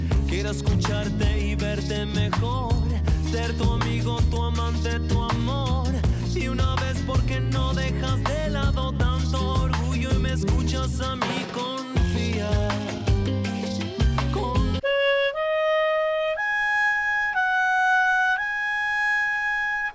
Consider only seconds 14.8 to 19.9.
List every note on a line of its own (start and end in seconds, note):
14.83 15.33 C#5
15.33 16.36 D#5
16.36 17.34 G#5
17.34 18.37 F#5
18.37 19.91 G#5